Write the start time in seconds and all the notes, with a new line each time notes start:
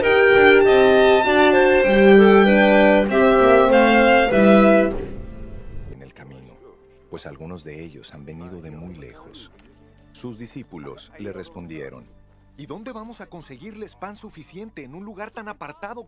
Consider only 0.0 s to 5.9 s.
0.00 D#4 G4 A#4 G5
0.36 D4
0.60 D#5 A5
0.67 C4
1.23 D4 F#4 D5
1.53 C5
1.83 G3 G4 G5
2.17 A4
2.45 D4 B4
3.08 C4 G4 E5
3.40 A#3
3.68 A3 C5 F5
4.29 G3 E4 B4 E5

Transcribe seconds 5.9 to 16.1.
en el camino, pues algunos de ellos han venido de muy lejos. Sus discípulos le respondieron, ¿Y dónde vamos a conseguirles pan suficiente en un lugar tan apartado